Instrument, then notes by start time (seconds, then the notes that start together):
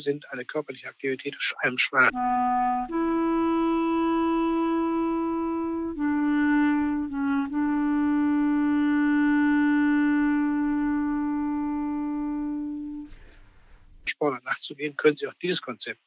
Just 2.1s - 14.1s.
clarinet
2.10 B3
2.88 E4
5.95 D4
7.08 C#4
7.49 D4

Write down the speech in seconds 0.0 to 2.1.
sind, eine körperliche Aktivität einem schwerer